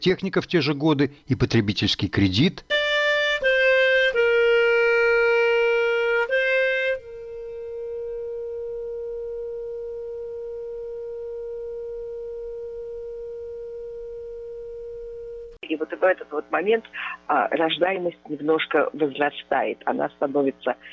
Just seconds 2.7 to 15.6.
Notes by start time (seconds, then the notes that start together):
2.70 D5
3.41 C5
4.14 A#4
6.28 C5
6.97 A#4